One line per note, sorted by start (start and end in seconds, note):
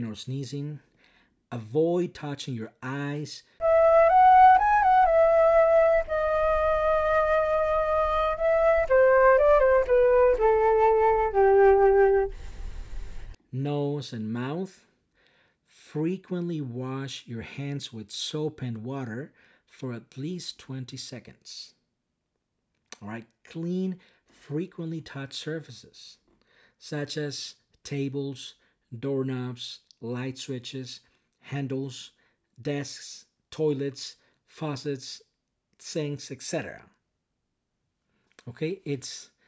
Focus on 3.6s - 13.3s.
3.60 4.09 E5
4.09 4.58 F#5
4.58 4.83 G#5
4.83 5.05 F#5
5.05 6.03 E5
6.07 8.37 D#5
8.37 8.86 E5
8.89 9.38 C5
9.38 9.59 D5
9.59 9.84 C5
9.87 10.36 B4
10.38 11.32 A4
11.32 12.30 G4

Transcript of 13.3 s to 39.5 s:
nose, and mouth. Frequently wash your hands with soap and water for at least 20 seconds. All right, clean, frequently touched surfaces such as tables, doorknobs, light switches, handles, desks, toilets, faucets, sinks, etc. Okay, it's